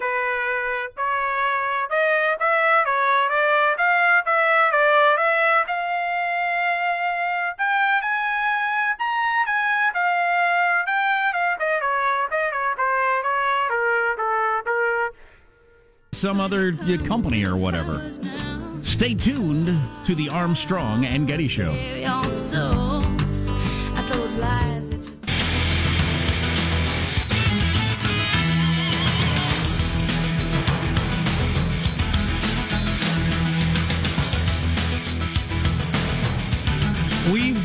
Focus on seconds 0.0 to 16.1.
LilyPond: \new Staff \with { instrumentName = "trumpet" } { \time 4/4 \tempo 4 = 127 b'2 cis''2 | dis''4 e''4 cis''4 d''4 | f''4 e''4 d''4 e''4 | f''1 |
g''4 gis''2 ais''4 | gis''4 f''2 g''4 | f''8 dis''8 cis''4 dis''8 cis''8 c''4 | cis''4 ais'4 a'4 ais'4 | }